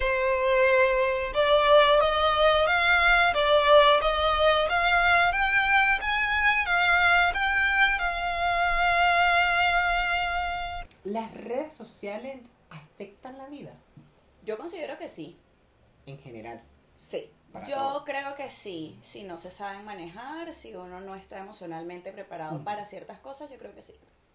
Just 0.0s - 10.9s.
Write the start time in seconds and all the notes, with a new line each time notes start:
0.00 C5
1.33 D5
2.00 D#5
2.67 F5
3.33 D5
4.01 D#5
4.69 F5
5.32 G5
6.01 G#5
6.65 F5
7.34 G5
7.98 F5